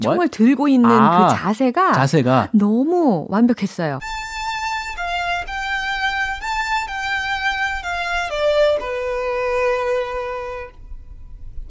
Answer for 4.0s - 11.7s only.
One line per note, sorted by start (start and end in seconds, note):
4.00 4.95 A5
4.96 5.44 F5
5.47 6.40 G5
6.40 6.87 A5
6.87 7.82 G5
7.82 8.29 F5
8.29 8.77 D5
8.79 10.70 B4